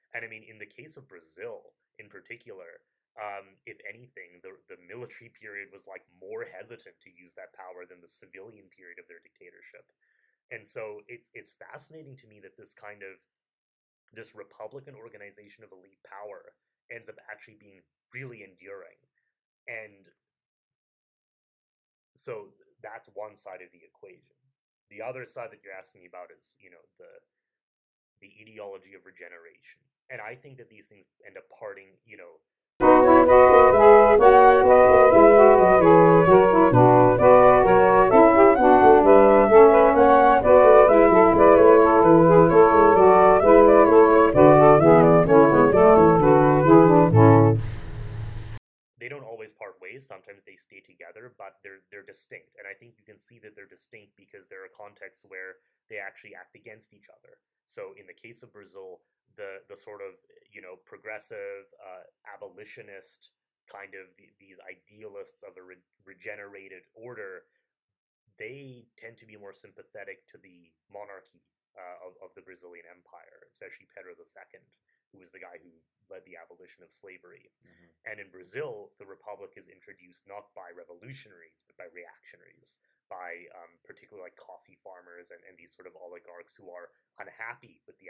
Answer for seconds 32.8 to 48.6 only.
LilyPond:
<<
  \new Staff \with { instrumentName = "flute" } { \time 4/4 \tempo 4 = 130 b'8 cis''8 dis''4 e''4 fis''4 | dis''4 e''4 dis''8 cis''4.~ | cis''8 b'4 d''4 cis''4 e''8~ | e''8 fis''4 e''2 fis''8~ |
fis''8 d''4 e''4 d''8 cis''4 | b'4 cis''4 d''4 e''8 d''8 | cis''4 d''4 e''8 d''8 cis''4 | d''8 cis''8 b'2 a'4 | }
  \new Staff \with { instrumentName = "saxophone" } { \time 4/4 fis'4 b'2 cis''4 | b'2.~ b'8 ais'8~ | ais'8 fis'4 b'4 ais'4 a'8 | g'8 fis'4 b'4 a'8 b'8 cis''8~ |
cis''8 b'4. a'8 b'4 a'8~ | a'8 gis'8 a'2 b'4 | a'8 cis''8 b'8 a'8 gis'4 e'4 | a'2 gis'4 e'4 | }
  \new Staff \with { instrumentName = "saxophone" } { \time 4/4 dis'8 e'8 fis'4 gis'4 fis'4~ | fis'4 e'8 fis'4 gis'4 fis'8 | e'8 d'4 fis'2 e'8~ | e'8 d'2 cis'4.~ |
cis'8 fis'4 e'2~ e'8~ | e'2 fis'4 e'4~ | e'4 fis'4 b4 cis'8 b8 | a4 fis'4 e'8 d'8 cis'4 | }
  \new Staff \with { instrumentName = "tuba" } { \time 4/4 b4. ais8 gis4 ais4 | b8 ais8 gis4 fis8 e4 fis8~ | fis8 b,4 b4 fis4 cis'8~ | cis'8 b8 a8 g4 a4 ais8~ |
ais8 b8 a8 gis8 fis8 gis8 a4 | e4 a8 gis8 fis4 gis4 | a4 d4 e4 a8 gis8 | fis8 e8 d4 e4 a,4 | }
>>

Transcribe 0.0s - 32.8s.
And I mean, in the case of Brazil in particular, um, if anything, the, the military period was like more hesitant to use that power than the civilian period of their dictatorship. And so it's it's fascinating to me that this kind of this Republican organization of elite power ends up actually being really enduring. And so that's one side of the equation. The other side that you're asking me about is, you know, the the ideology of regeneration. And I think that these things end up parting, you know,